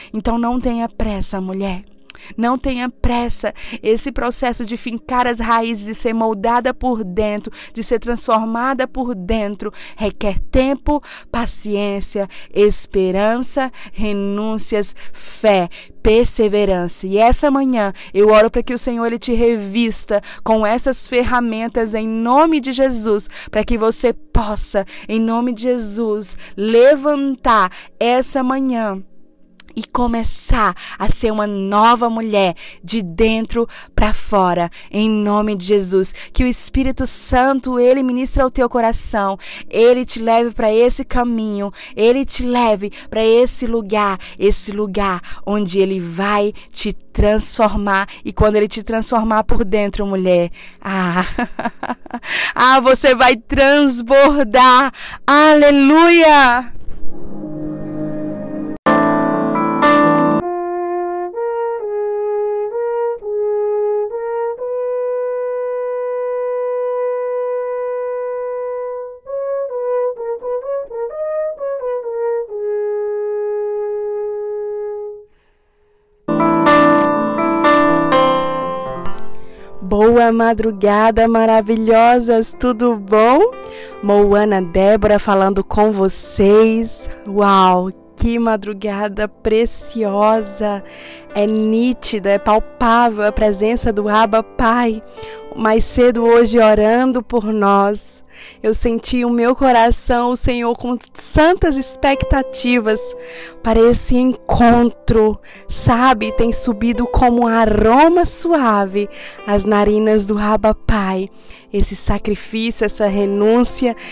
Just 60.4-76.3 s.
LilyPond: \new Staff \with { instrumentName = "horn" } { \time 4/4 \tempo 4 = 129 f'2 ais'4 gis'4~ | gis'4 ais'4 gis'2 | ais'4 b'2.~ | b'1~ |
b'2. cis''4 | b'4 ais'8 b'8 cis''8 ais'8 dis''4 | cis''8 b'8 ais'4 gis'2~ | gis'1 | }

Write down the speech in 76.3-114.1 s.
Boa madrugada, maravilhosas, tudo bom? Moana Débora falando com vocês. Uau, que madrugada preciosa! É nítida, é palpável a presença do Abba Pai. Mais cedo hoje orando por nós eu senti o meu coração, o Senhor, com santas expectativas para esse encontro, sabe? Tem subido como um aroma suave as narinas do Abba Pai. Esse sacrifício, essa renúncia